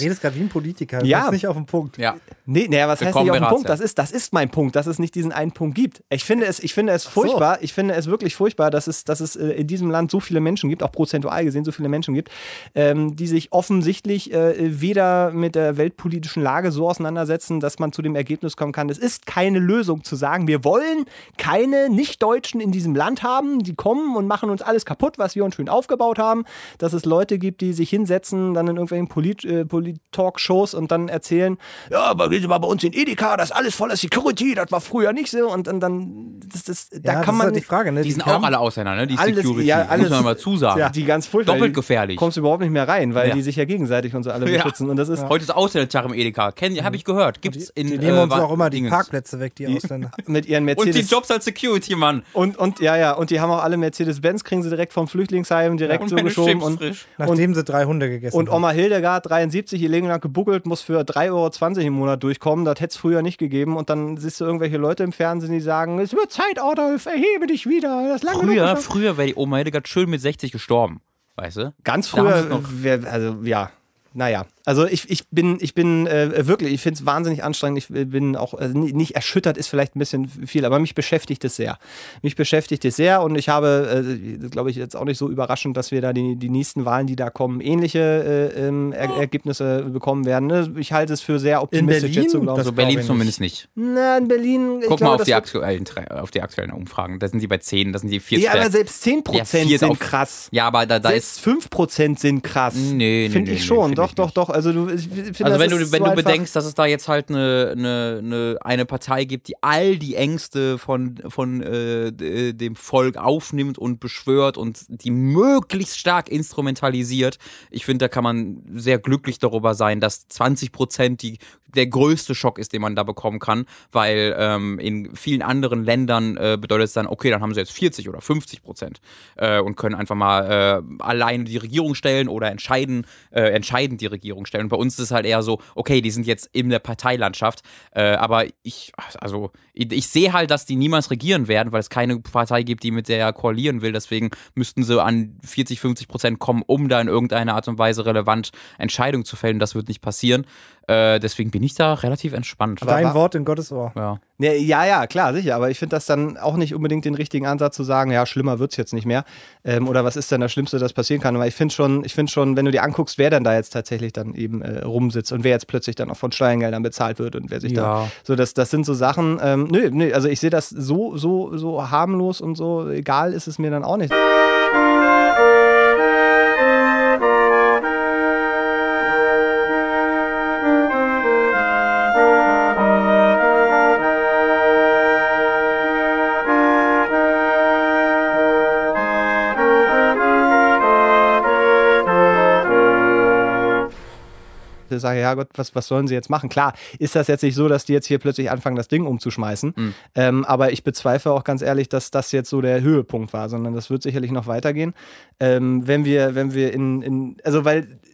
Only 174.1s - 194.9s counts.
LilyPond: <<
  \new Staff \with { instrumentName = "clarinet" } { \time 4/4 \tempo 4 = 97 dis''4 f''2 g''4 | a''4 ais''8 gis''8 g''2~ | g''1 | f''2 dis''4 f''4 |
g''1 | gis''4 g''2. | gis''4 g''4 f''4 dis''4 | cis''4 c''4 ais'2 | }
  \new Staff \with { instrumentName = "trumpet" } { \time 4/4 ais'4. c''8 d''4 dis''4~ | dis''4 d''4 ais'2~ | ais'2. c''4~ | c''4 ais'2.~ |
ais'1~ | ais'1 | c''4 ais'4 gis'8 ais'8 c''4 | ais'4 a'4 f'2 | }
  \new Staff \with { instrumentName = "trombone" } { \time 4/4 g'4 f'4 ais'2 | c''4 f'4 dis'2~ | dis'1~ | dis'4 d'4 dis'4. d'8 |
dis'1 | f'4 dis'2.~ | dis'4 cis'8 dis'8 f'2~ | f'4. dis'8 cis'2 | }
  \new Staff \with { instrumentName = "bassoon" } { \time 4/4 dis'4 d'4 ais4 dis'4 | c'4 ais4 dis'2 | dis4 dis'4. d'8 c'8 ais8 | gis4 ais8 gis8 g4 ais4 |
dis2. dis'4 | d'4 dis'2 dis4 | gis4 ais8 c'8 cis'4 a4 | ais4 f4 ais,2 | }
>>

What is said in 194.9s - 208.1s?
Ich sage, ja Gott, was, was sollen sie jetzt machen? Klar, ist das jetzt nicht so, dass die jetzt hier plötzlich anfangen, das Ding umzuschmeißen. Mhm. Ähm, aber ich bezweifle auch ganz ehrlich, dass das jetzt so der Höhepunkt war, sondern das wird sicherlich noch weitergehen. Ähm, wenn wir, wenn wir in, in also weil